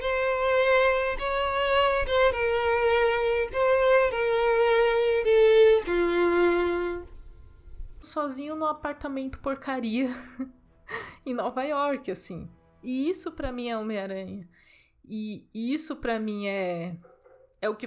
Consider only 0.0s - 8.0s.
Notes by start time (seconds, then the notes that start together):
0.00 C5
1.19 C#5
2.07 C5
2.32 A#4
3.52 C5
4.11 A#4
5.24 A4
5.86 F4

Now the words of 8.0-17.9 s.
sozinho no apartamento porcaria em Nova York, assim. E isso para mim é Homem-Aranha. E isso para mim é é o que